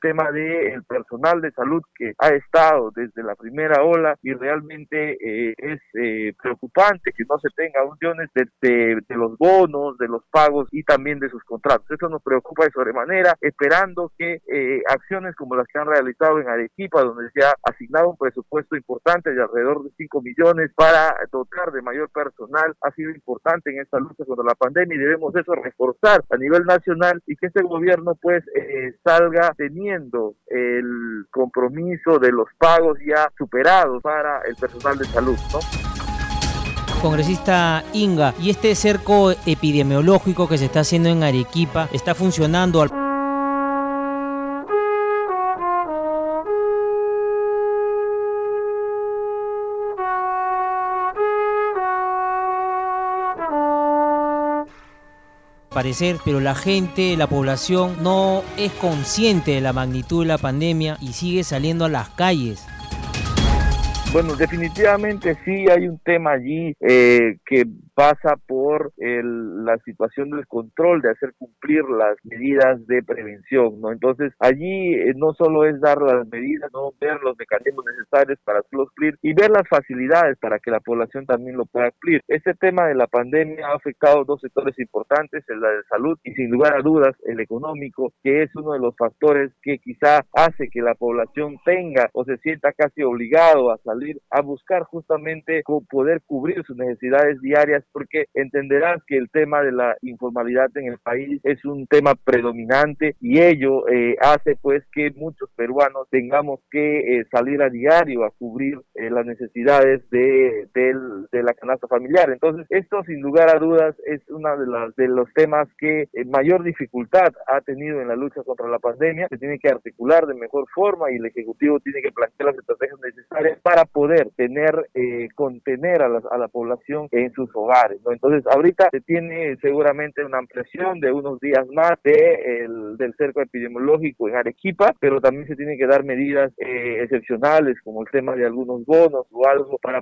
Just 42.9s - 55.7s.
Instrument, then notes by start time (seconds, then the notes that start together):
trombone
42.90 C#4
44.69 G#4
45.27 F#4
45.57 F4
45.86 D#4
46.45 G#4
49.96 F#4
51.16 G#4
51.74 F#4
53.37 E4
53.49 D4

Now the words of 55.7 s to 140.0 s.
parecer, pero la gente, la población no es consciente de la magnitud de la pandemia y sigue saliendo a las calles. Bueno, definitivamente sí hay un tema allí eh, que pasa por el, la situación del control, de hacer cumplir las medidas de prevención, ¿no? Entonces, allí eh, no solo es dar las medidas, no ver los mecanismos necesarios para hacerlos cumplir y ver las facilidades para que la población también lo pueda cumplir. Este tema de la pandemia ha afectado dos sectores importantes, el de salud y sin lugar a dudas el económico, que es uno de los factores que quizá hace que la población tenga o se sienta casi obligado a salir a buscar justamente poder cubrir sus necesidades diarias porque entenderás que el tema de la informalidad en el país es un tema predominante y ello eh, hace pues que muchos peruanos tengamos que eh, salir a diario a cubrir eh, las necesidades de, de, la canasta familiar. Entonces, esto sin lugar a dudas es uno de, de los temas que mayor dificultad ha tenido en la lucha contra la pandemia. Se tiene que articular de mejor forma y el Ejecutivo tiene que plantear las estrategias necesarias para poder tener, contener a la, a la población en sus hogares entonces, ahorita se tiene seguramente una ampliación de unos días más de el, del cerco epidemiológico en Arequipa, pero también se tienen que dar medidas eh, excepcionales, como el tema de algunos bonos o algo, para